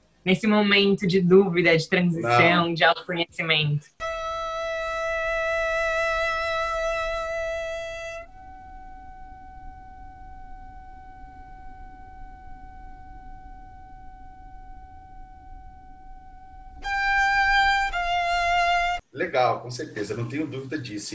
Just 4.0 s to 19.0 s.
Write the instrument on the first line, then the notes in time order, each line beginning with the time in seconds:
violin
4.00 E5
8.25 F#5
16.83 G5
17.92 F5